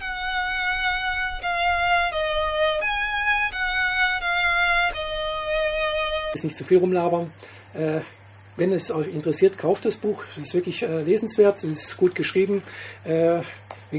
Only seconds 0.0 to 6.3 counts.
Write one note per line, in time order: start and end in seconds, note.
0.00 1.41 F#5
1.42 2.12 F5
2.12 2.81 D#5
2.81 3.51 G#5
3.52 4.20 F#5
4.20 4.91 F5
4.93 6.34 D#5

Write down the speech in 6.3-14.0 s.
jetzt nicht zu viel rumlabern. Äh, wenn es euch interessiert, kauft das Buch. Es ist wirklich äh, lesenswert, es ist gut geschrieben. Äh, wie